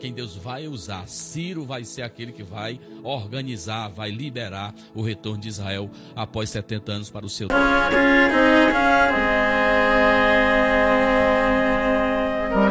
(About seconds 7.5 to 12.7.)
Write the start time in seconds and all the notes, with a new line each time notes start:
7.50 C#3 C#4 F4 C#5
7.90 C#4 F4 G#4
8.30 C4 D#4 D#5
8.71 C#4 F5
9.09 C4 D#5
9.15 G#3
12.50 G3 A#4